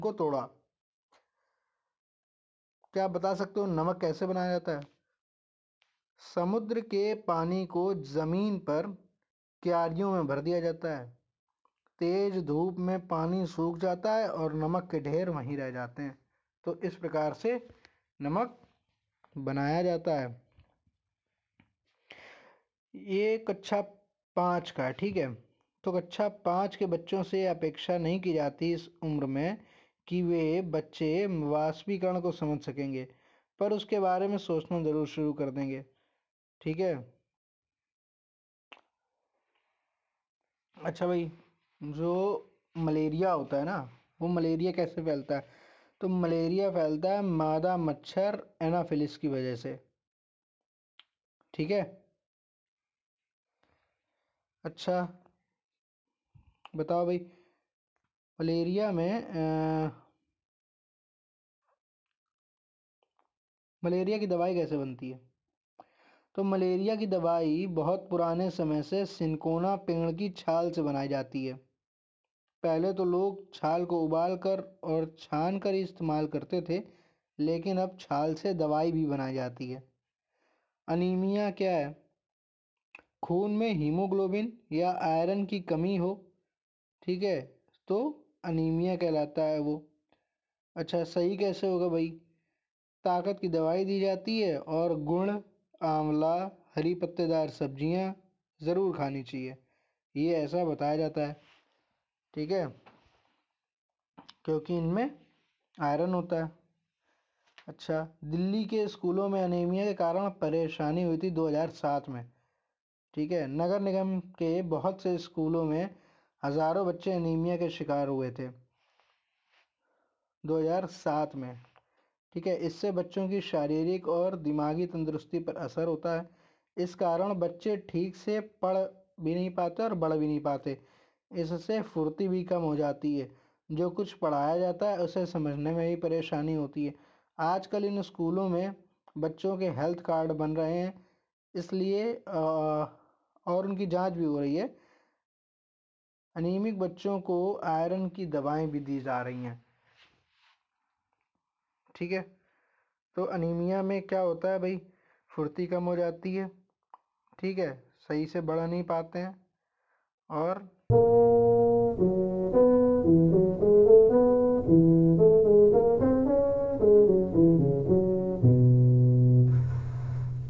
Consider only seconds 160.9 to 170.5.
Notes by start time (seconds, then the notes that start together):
160.90 A#3
161.98 F#3
162.52 B3
163.04 E3
163.32 F#3
163.60 G#3
163.85 A3
164.09 B3
164.67 E3
165.18 A3
165.43 G#3
165.72 A#3
166.00 C4
166.25 C#4
166.80 G#3
167.06 F#3
167.34 E3
167.58 C#3
167.87 F#3
168.42 B2